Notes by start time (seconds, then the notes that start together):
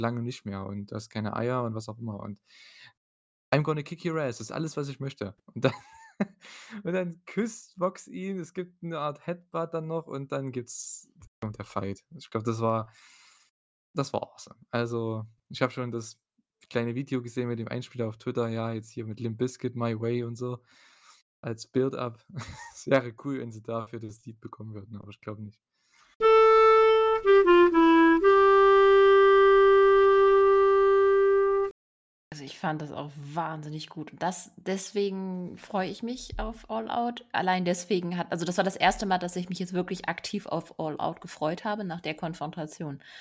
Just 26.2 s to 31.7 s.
26.20 A4
27.24 G4
27.44 F4
27.70 E4
28.20 G4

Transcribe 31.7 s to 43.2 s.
Also, ich fand das auch wahnsinnig gut. Und das deswegen freue ich mich auf All Out. Allein deswegen hat also, das war das 1. Mal, dass ich mich jetzt wirklich aktiv auf All Out gefreut habe nach der Konfrontation,